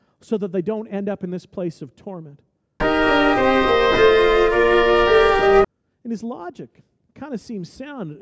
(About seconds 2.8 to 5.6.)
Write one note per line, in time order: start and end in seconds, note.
2.80 3.07 D#4
2.80 3.90 G4
2.80 3.36 A#4
2.80 4.50 D#5
3.07 3.35 D4
3.36 3.65 C4
3.36 4.50 C5
3.66 3.95 A#3
3.96 4.53 A3
3.96 5.06 F4
4.50 5.07 A#3
4.50 5.64 A#4
4.50 5.36 D5
5.06 5.35 A3
5.06 5.64 G4
5.37 5.65 G3
5.37 5.65 D#5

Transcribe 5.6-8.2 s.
And his logic kind of seems sound.